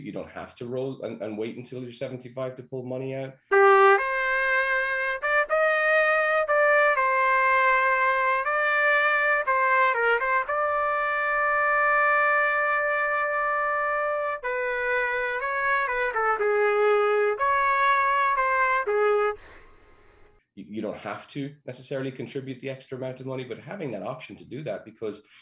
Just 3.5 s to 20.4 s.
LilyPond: \new Staff \with { instrumentName = "trumpet" } { \time 4/4 \tempo 4 = 121 g'4 c''2~ c''8 d''8 | dis''2 d''4 c''4~ | c''2 d''2 | c''4 ais'8 c''8 d''2~ |
d''1~ | d''2 b'2 | cis''4 b'8 a'8 gis'2 | cis''2 c''4 gis'4 | }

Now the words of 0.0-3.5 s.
You don't have to roll and, and wait until you're 75 to pull money out.